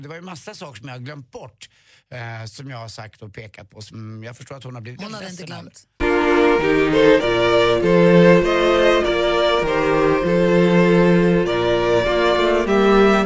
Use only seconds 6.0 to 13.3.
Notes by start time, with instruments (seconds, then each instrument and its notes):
6.00 cello A#3, viola D4, violin F4 A#4
6.59 cello D#3, viola D#4, violin G4
6.91 violin A4 C5
7.18 cello A#2, viola F4, violin A#4 D5
7.82 cello F3, violin A4 C5
8.41 cello A3, violin C5 D#5
9.03 cello A#3, violin A#4 D5
9.61 cello D#3, viola G4, violin C5
10.22 cello F3, viola F4, violin A4
11.45 cello A#2, violin A#4 D5
12.05 cello A#3, viola A#3, violin F4
12.36 cello A3
12.65 cello G3, violin G4 E5